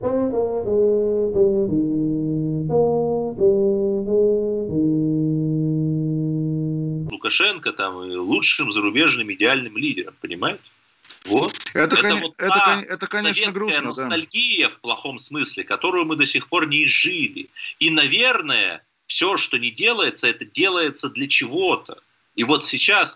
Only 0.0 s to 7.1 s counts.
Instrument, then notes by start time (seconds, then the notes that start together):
tuba
0.02 C4
0.32 A#3
0.65 G#3
1.34 G3
1.68 D#3
2.69 A#3
3.38 G3
4.05 G#3
4.68 D#3